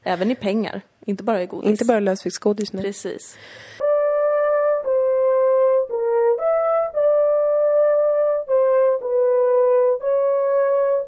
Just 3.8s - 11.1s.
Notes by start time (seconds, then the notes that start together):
3.80 D5
4.84 C5
5.89 A#4
6.38 E5
6.93 D5
8.47 C5
9.01 B4
10.00 C#5